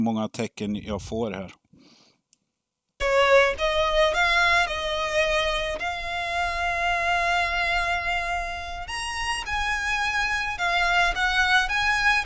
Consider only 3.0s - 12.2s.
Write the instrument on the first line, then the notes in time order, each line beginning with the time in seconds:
violin
3.00 C#5
3.58 D#5
4.14 F5
4.66 D#5
5.79 F5
8.88 A#5
9.46 G#5
10.58 F5
11.15 F#5
11.68 G#5